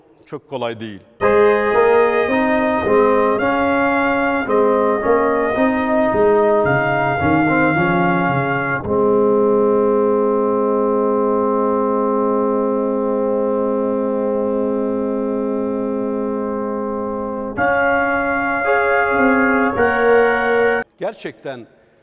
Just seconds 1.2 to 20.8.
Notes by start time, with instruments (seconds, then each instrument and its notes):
1.20 tuba G#3, trombone G#4, horn C5, trumpet D#5
1.74 tuba A#3, horn A#4
2.27 tuba C4, trombone D#4, horn G#4
2.84 tuba G#3, trombone C4
3.38 tuba C#4, trombone C#4, trumpet F5
4.45 tuba G#3, trombone C4, trumpet D#5
5.00 tuba A#3, trombone C#4
5.55 tuba C4, trombone D#4
6.12 tuba G#3
6.65 tuba C#3, trumpet F5
7.18 tuba D#3, trombone C#4
7.47 trombone C4
7.74 tuba F3, trombone C#4
8.28 tuba C#3
8.82 tuba G#3, trombone C4, trumpet D#5
17.56 trombone C#4, tuba C#4, trumpet F5
18.64 trombone G#4, horn C#5
19.17 tuba C4
19.75 tuba A#3, trombone A#4, trumpet F#5